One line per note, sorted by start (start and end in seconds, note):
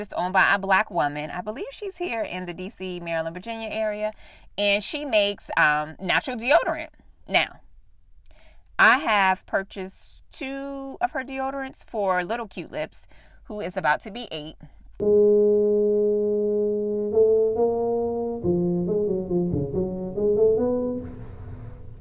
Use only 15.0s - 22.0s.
15.00 17.12 G#3
17.12 17.55 A3
17.55 18.42 A#3
18.43 18.87 F3
18.87 19.07 G#3
19.07 19.29 F#3
19.29 19.50 F3
19.52 19.73 C#3
19.74 20.15 F#3
20.15 20.36 G#3
20.36 20.57 A3
20.57 21.00 B3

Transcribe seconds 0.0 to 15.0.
It's owned by a black woman. I believe she's here in the DC, Maryland, Virginia area. And she makes um, natural deodorant. Now, I have purchased two of her deodorants for Little Cute Lips, who is about to be eight.